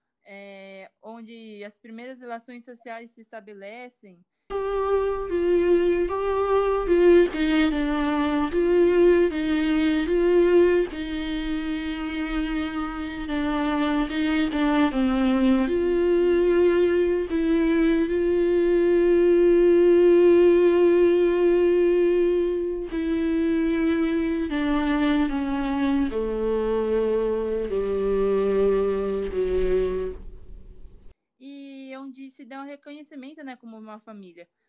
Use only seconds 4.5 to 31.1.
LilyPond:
\new Staff \with { instrumentName = "viola" } { \time 4/4 \tempo 4 = 75 g'4 f'4 g'4 f'8 dis'8 | d'4 f'4 dis'4 f'4 | dis'2. d'4 | dis'8 d'8 c'4 f'2 |
e'4 f'2.~ | f'2. e'4~ | e'4 d'4 cis'4 a4~ | a4 g2 fis4 | }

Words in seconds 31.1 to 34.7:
e onde se dá um reconhecimento, né, como uma família,